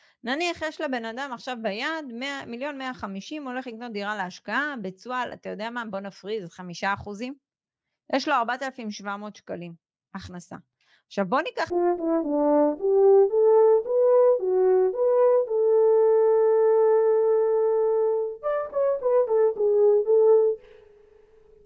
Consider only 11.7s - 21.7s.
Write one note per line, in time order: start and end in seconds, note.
11.70 11.97 F4
11.98 12.23 E4
12.23 12.77 D4
12.79 13.29 G4
13.29 13.83 A4
13.85 14.39 B4
14.39 14.93 F#4
14.93 15.47 B4
15.47 18.42 A4
18.42 18.69 D5
18.72 18.99 C#5
19.01 19.27 B4
19.27 19.54 A4
19.56 20.05 G#4
20.05 20.59 A4